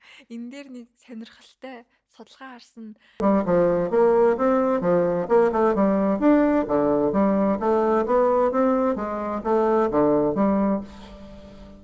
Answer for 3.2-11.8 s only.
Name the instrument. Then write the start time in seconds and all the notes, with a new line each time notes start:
bassoon
3.20 G3
3.45 F3
3.90 A#3
4.37 C4
4.81 F3
5.28 A#3
5.52 A3
5.74 G3
6.19 D4
6.67 D3
7.12 G3
7.59 A3
8.06 B3
8.51 C4
8.95 G#3
9.43 A3
9.91 D3
10.34 G3